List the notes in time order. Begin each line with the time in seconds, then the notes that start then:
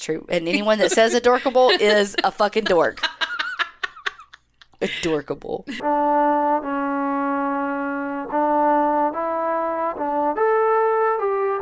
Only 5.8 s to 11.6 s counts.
5.80 D4
6.62 C#4
8.31 D4
9.13 E4
9.96 D4
10.36 A4
11.19 G4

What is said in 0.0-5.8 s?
true. And anyone that says adorkable is a fucking dork. Adorkable.